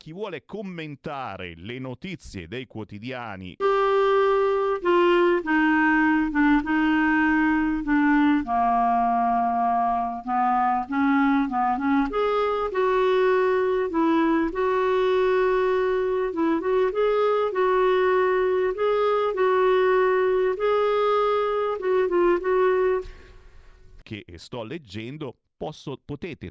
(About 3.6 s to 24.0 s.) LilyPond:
\new Staff \with { instrumentName = "clarinet" } { \time 4/4 \tempo 4 = 99 g'2 f'4 dis'4~ | dis'8 d'8 dis'2 d'4 | ais2. b4 | cis'4 b8 cis'8 gis'4 fis'4~ |
fis'4 e'4 fis'2~ | fis'4 e'8 fis'8 gis'4 fis'4~ | fis'4 gis'4 fis'2 | gis'2 fis'8 f'8 fis'4 | }